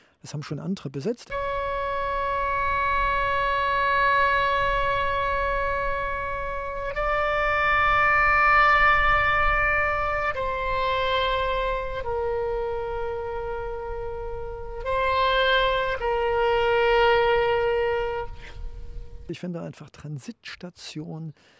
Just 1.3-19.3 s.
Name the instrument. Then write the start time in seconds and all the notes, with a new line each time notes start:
oboe
1.30 C#5
6.94 D5
10.35 C5
12.03 A#4
14.84 C5
16.00 A#4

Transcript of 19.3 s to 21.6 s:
Ich finde einfach Transitstation